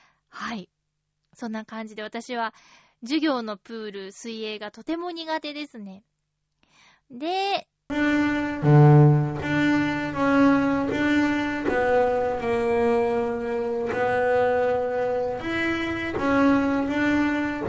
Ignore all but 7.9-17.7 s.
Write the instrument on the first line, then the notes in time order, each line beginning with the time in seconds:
double bass
7.90 D4
8.62 D3
9.42 D4
10.14 C#4
10.91 D4
11.68 B3
12.40 A#3
13.92 B3
15.39 E4
16.17 C#4
16.87 D4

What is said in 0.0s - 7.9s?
はい。そんな感じで私は、授業のプール、水泳がとても苦手ですね。で、